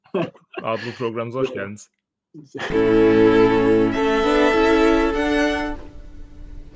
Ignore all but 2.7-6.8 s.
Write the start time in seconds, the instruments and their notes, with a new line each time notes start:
2.70 cello A2, viola C#4, violin E4 A4
3.91 cello A3, violin A4 E5
4.23 cello B3, viola D4
4.52 cello C#4, viola E4
5.13 cello D4, viola D4, violin F#5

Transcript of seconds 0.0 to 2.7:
Adlı programımıza hoş geldiniz.